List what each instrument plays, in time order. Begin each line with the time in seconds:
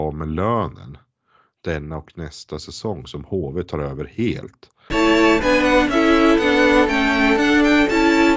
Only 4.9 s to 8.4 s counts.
4.90 cello A3, viola E4, violin C#5 A5
5.39 cello B3, viola D4, violin B4 G#5
5.63 violin F#5
5.87 cello C#4, viola E4, violin A4 E5
6.37 cello B3, viola D4, violin F#5
6.87 cello A3, viola C#4, violin G5
7.36 cello D4, viola D4, violin F#5
7.64 violin G5
7.88 cello C#4, viola E4, violin A5